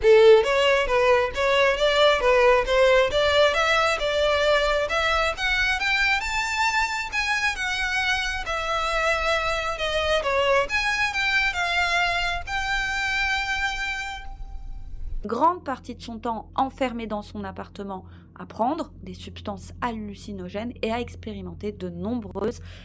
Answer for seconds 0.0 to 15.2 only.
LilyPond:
\new Staff \with { instrumentName = "violin" } { \time 4/4 \tempo 4 = 135 a'4 cis''4 b'4 cis''4 | d''4 b'4 c''4 d''4 | e''4 d''2 e''4 | fis''4 g''4 a''2 |
gis''4 fis''2 e''4~ | e''2 dis''4 cis''4 | gis''4 g''4 f''2 | g''1 | }